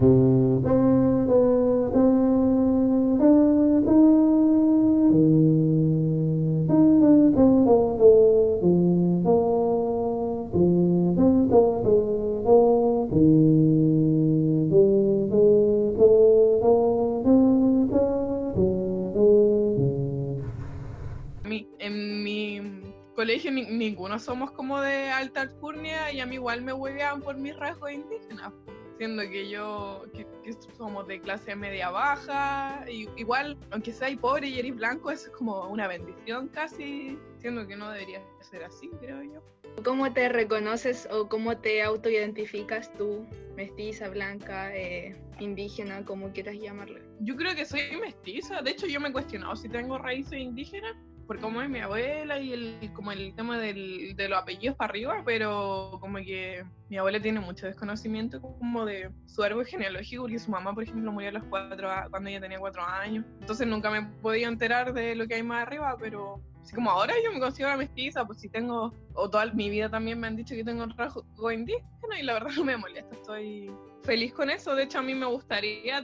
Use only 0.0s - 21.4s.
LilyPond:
\new Staff \with { instrumentName = "tuba" } { \time 4/4 \tempo 4 = 94 c4 c'4 b4 c'4~ | c'4 d'4 dis'2 | dis2~ dis8 dis'8 d'8 c'8 | ais8 a4 f4 ais4.~ |
ais8 f4 c'8 ais8 gis4 ais8~ | ais8 dis2~ dis8 g4 | gis4 a4 ais4 c'4 | cis'4 fis4 gis4 cis4 | }